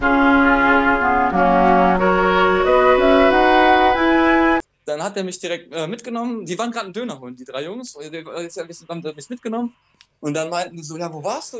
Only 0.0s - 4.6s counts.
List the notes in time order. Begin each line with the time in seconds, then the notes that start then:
0.00 C#3 C#4 F4 G#4
1.01 B3
1.30 F#3 A#3 C#4 F#4
1.96 F#4 A#4 C#5
2.64 B3 B4 D#5
2.97 C#4 E5
3.30 D#4 F#5
3.94 E4 G#5